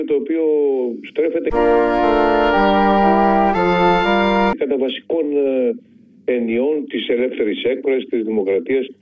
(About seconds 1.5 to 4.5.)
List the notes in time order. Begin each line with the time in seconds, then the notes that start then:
1.51 A#3 D4 F4 A#4
2.01 A3
2.52 G3 G4
3.01 E4
3.52 F3 F4 A4 F5
4.03 G3 A#4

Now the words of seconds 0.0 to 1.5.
το οποίο στρέφεται